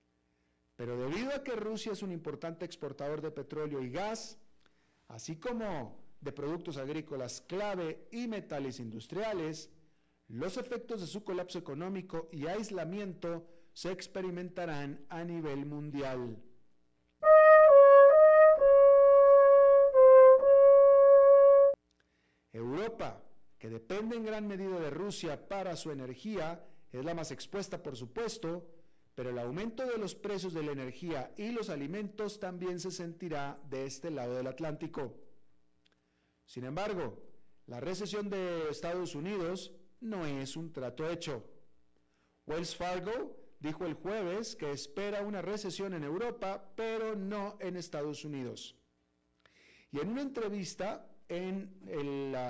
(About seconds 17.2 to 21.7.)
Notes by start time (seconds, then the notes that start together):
17.22 D#5
17.68 C#5
18.10 D#5
18.58 C#5
19.93 C5
20.39 C#5